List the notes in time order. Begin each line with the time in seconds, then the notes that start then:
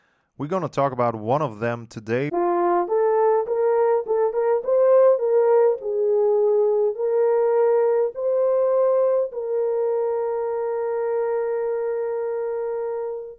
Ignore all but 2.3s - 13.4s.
2.31 F4
2.88 A4
3.46 A#4
4.06 A4
4.33 A#4
4.64 C5
5.18 A#4
5.81 G#4
6.95 A#4
8.14 C5
9.32 A#4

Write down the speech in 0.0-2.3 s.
We're going to talk about one of them today.